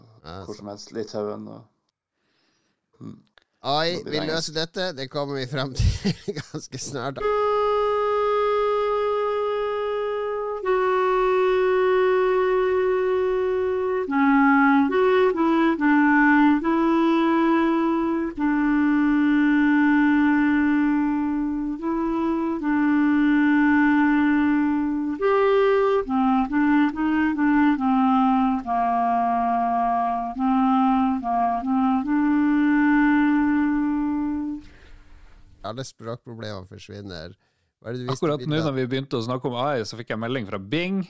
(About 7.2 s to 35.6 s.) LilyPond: \new Staff \with { instrumentName = "clarinet" } { \time 4/4 \tempo 4 = 70 gis'1 | fis'1 | cis'4 fis'8 e'8 d'4 e'4~ | e'4 d'2.~ |
d'4 e'4 d'2~ | d'4 g'4 c'8 d'8 dis'8 d'8 | c'4 ais2 c'4 | ais8 c'8 d'2. | }